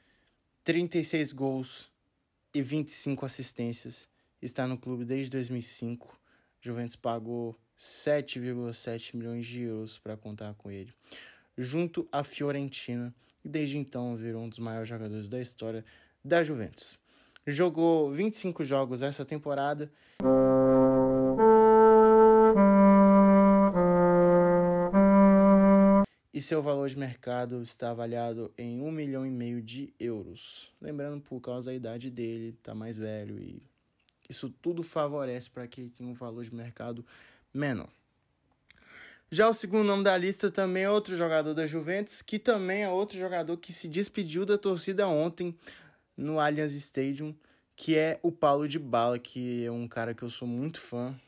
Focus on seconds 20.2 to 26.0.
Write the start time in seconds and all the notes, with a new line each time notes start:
20.20 C3
21.36 A3
22.54 G3
23.72 F3
24.92 G3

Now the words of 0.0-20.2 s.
36 gols e 25 assistências. Está no clube desde 2005. Juventus pagou 7,7 milhões de euros para contar com ele junto à Fiorentina e desde então virou um dos maiores jogadores da história da Juventus. Jogou 25 jogos essa temporada